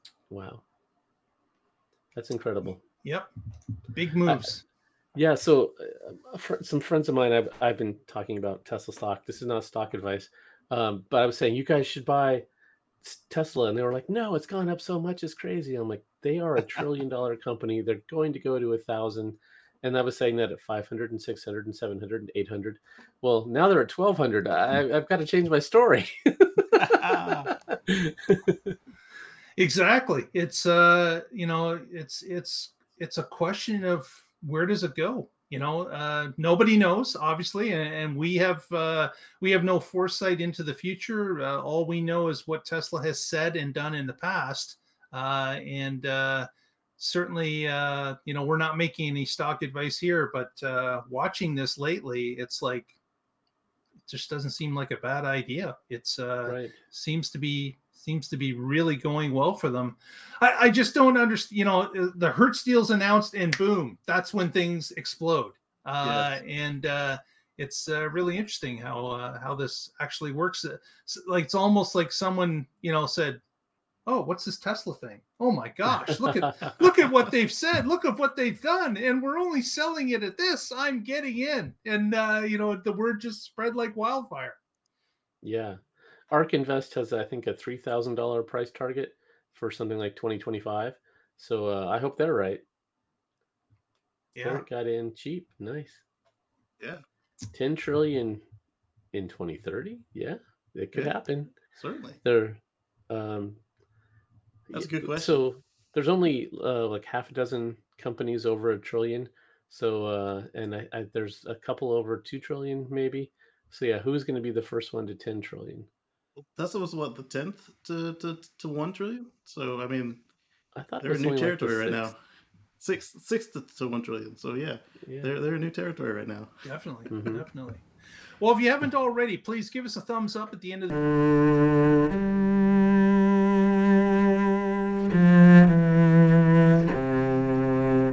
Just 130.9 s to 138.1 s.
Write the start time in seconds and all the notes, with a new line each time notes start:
130.90 D3
132.10 G3
135.13 F3
135.67 E3
136.93 C3